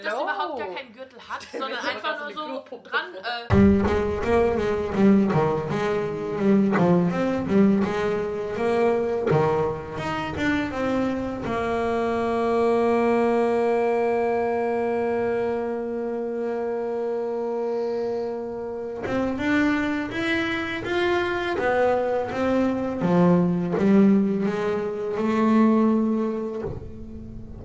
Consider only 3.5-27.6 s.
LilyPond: \new Staff \with { instrumentName = "double bass" } { \time 4/4 \tempo 4 = 83 g8 gis8 ais8 gis8 g8 dis8 gis4 | g8 f8 c'8 g8 gis4 ais4 | dis4 dis'8 d'8 c'4 ais4~ | ais1~ |
ais1~ | ais4. c'8 d'4 e'4 | f'4 b4 c'4 f4 | g4 gis4 a2 | }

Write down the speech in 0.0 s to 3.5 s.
dass überhaupt gar keinen Gürtel hat, sondern so einfach nur so dran, äh,